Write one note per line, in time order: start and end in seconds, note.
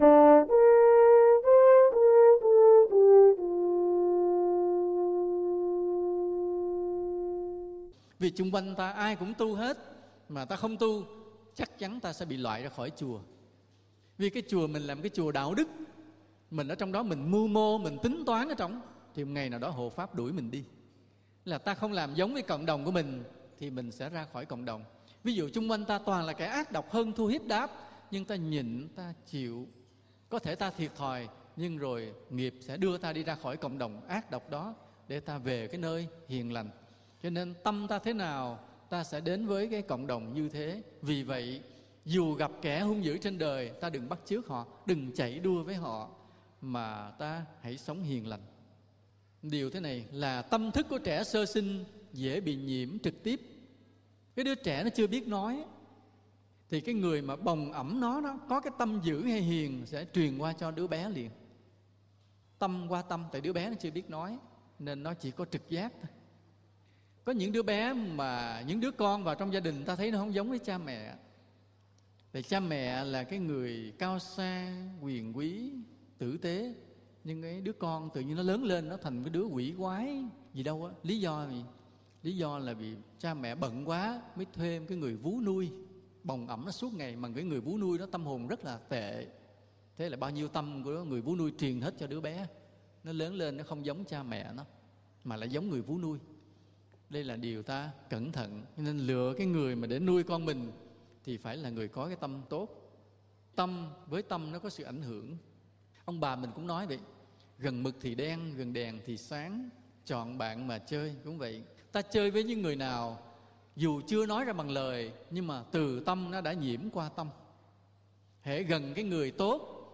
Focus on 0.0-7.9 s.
0.00 0.48 D4
0.48 1.43 A#4
1.43 1.91 C5
1.92 2.40 A#4
2.41 2.89 A4
2.90 3.37 G4
3.37 7.92 F4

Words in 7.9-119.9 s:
vì chung quanh ta ai cũng tu hết, mà ta không tu, chắc chắn ta sẽ bị loại ra khỏi chùa. Vì cái chùa mình làm cái chùa đạo đức. Mình ở trong đó mình mưu mô, mình tính toán ở trong, thì một ngày nào đó hộ pháp đuổi mình đi. Là ta không làm giống với cộng đồng của mình, thì mình sẽ ra khỏi cộng đồng. Ví dụ chung quanh ta toàn là kẻ ác độc, hơn thu hiếp đáp, nhưng ta nhịn, ta chịu. Có thể ta thiệt thòi, nhưng rồi nghiệp sẽ đưa ta đi ra khỏi cộng đồng ác độc đó để ta về cái nơi hiền lành cho nên tâm ta thế nào, ta sẽ đến với cái cộng đồng như thế. Vì vậy, dù gặp kẻ hung dữ trên đời, ta đừng bắt chước họ, đừng chạy đua với họ, mà ta hãy sống hiền lành. Điều thế này là tâm thức của trẻ sơ sinh dễ bị nhiễm trực tiếp. Cái đứa trẻ nó chưa biết nói, thì cái người mà bồng ẩm nó đó, có cái tâm dữ hay hiền sẽ truyền qua cho đứa bé liền. Tâm qua tâm, tại đứa bé nó chưa biết nói, nên nó chỉ có trực giác thôi có những đứa bé mà, những đứa con vào trong gia đình, ta thấy nó không giống với cha mẹ. Thì cha mẹ là cái người cao xa, quyền quý, tử tế. Nhưng cái đứa con tự nhiên nó lớn lên, nó thành cái đứa quỷ quái gì đâu á. Lý do gì? Lý do là vì cha mẹ bận quá mới thuê cái người vú nuôi. Bồng ẩm nó suốt ngày, mà cái người vú nuôi nó tâm hồn rất là tệ. Thế là bao nhiêu tâm của người vú nuôi truyền hết cho đứa bé. Nó lớn lên, nó không giống cha mẹ nó, mà lại giống người vú nuôi đây là điều ta cẩn thận, nên lựa cái người mà để nuôi con mình thì phải là người có cái tâm tốt. Tâm, với tâm nó có sự ảnh hưởng. Ông bà mình cũng nói vậy, gần mực thì đen, gần đèn thì sáng, chọn bạn mà chơi. Cũng vậy, ta chơi với những người nào, dù chưa nói ra bằng lời, nhưng mà từ tâm nó đã nhiễm qua tâm. Hễ gần cái người tốt,